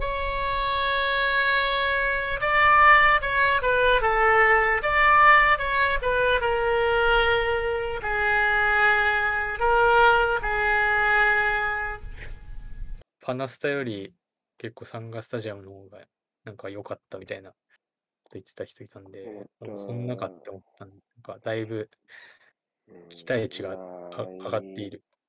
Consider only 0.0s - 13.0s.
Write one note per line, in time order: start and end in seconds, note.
0.00 2.40 C#5
2.40 3.20 D5
3.21 3.61 C#5
3.61 4.01 B4
4.01 4.81 A4
4.82 5.58 D5
5.58 5.98 C#5
6.01 6.40 B4
6.40 8.00 A#4
8.02 9.59 G#4
9.59 10.39 A#4
10.42 12.02 G#4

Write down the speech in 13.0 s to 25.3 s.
パナスタより結構サンガスタジアムの方がなんか良かったみたいなこと言ってた人いたんで、えっともうそんなかって思ったんで、なんかだいぶうん期待値が上がっている。